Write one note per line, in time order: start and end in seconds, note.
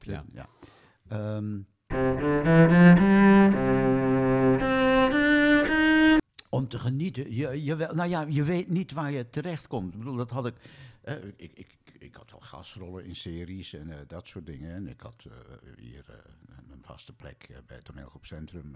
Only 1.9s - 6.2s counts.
1.91 2.19 C3
2.19 2.44 D3
2.44 2.69 E3
2.69 2.96 F3
2.99 3.53 G3
3.54 4.60 C3
4.60 5.11 C4
5.11 5.65 D4
5.68 6.20 D#4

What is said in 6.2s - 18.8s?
om te genieten. Je, je, wel, nou ja, je weet niet waar je terecht komt. Ik bedoel, dat had ik. eh, ik, ik, ik had wel gastrollen in series en eh, dat soort dingen. En ik had eh, hier een vaste plek bij Toneelgroep Centrum.